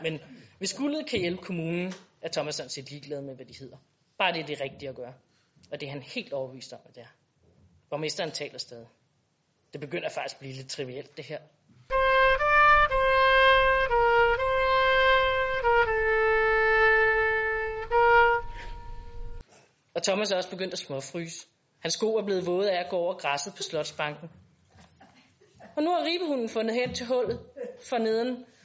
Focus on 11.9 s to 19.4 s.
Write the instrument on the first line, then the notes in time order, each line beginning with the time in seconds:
oboe
11.90 C5
12.38 D5
12.89 C5
13.89 A#4
14.38 C5
15.62 A#4
15.86 A4
17.90 A#4